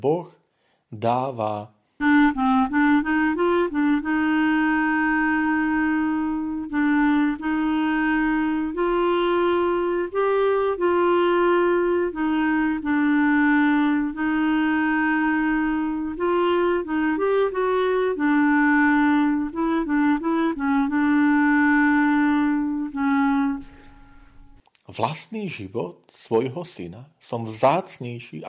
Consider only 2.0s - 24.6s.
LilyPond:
\new Staff \with { instrumentName = "clarinet" } { \time 4/4 \tempo 4 = 89 d'8 c'8 d'8 dis'8 f'8 d'8 dis'4~ | dis'2. d'4 | dis'2 f'2 | g'4 f'2 dis'4 |
d'2 dis'2~ | dis'4 f'4 dis'8 g'8 fis'4 | d'2 e'8 d'8 e'8 cis'8 | d'2. cis'4 | }